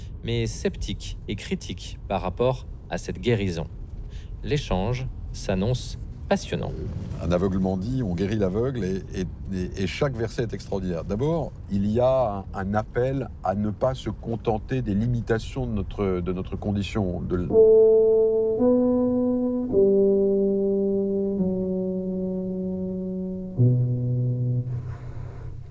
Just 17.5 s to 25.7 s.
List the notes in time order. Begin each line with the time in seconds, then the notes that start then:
17.50 A3
18.58 B3
19.72 G3
21.37 F#3
23.58 B2